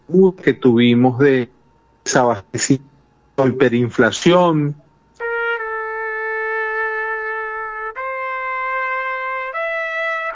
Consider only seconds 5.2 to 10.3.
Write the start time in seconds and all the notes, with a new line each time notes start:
5.20 A#4
5.58 A4
7.96 C5
9.53 E5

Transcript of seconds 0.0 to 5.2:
que tuvimos de desabastecimiento, hiperinflación,